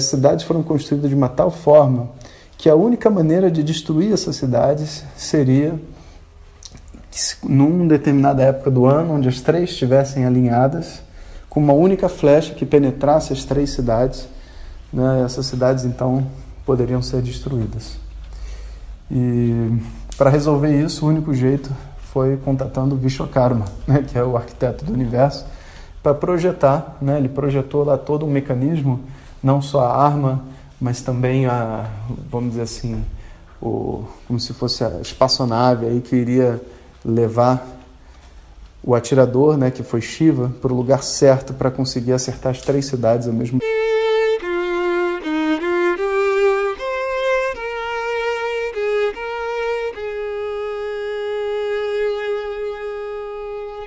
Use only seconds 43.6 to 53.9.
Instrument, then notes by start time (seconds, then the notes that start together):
violin
43.60 A4
44.41 F4
45.23 D#4
45.60 F4
45.96 G4
46.78 C5
47.54 A#4
48.74 G#4
49.14 A#4
49.94 G#4